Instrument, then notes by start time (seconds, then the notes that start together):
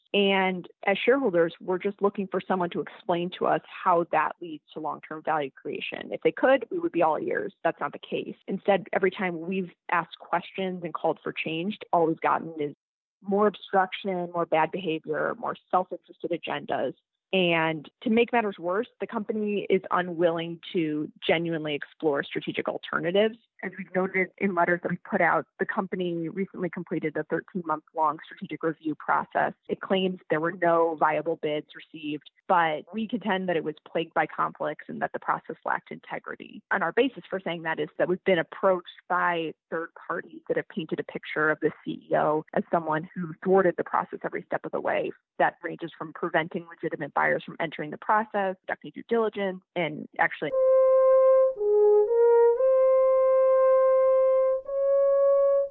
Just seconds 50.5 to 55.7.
horn
50.50 C5
51.56 G#4
52.07 A#4
52.56 C5
54.65 C#5